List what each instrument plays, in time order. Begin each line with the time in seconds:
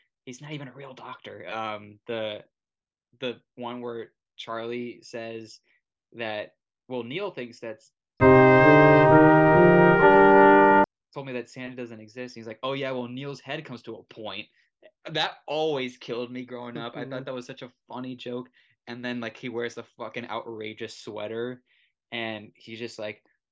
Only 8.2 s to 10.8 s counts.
8.20 tuba C3, trombone D#4, horn G4, trumpet C5
8.62 tuba D3
9.09 tuba D#3, trumpet A#4
9.54 tuba F3
9.98 tuba G3, trombone D4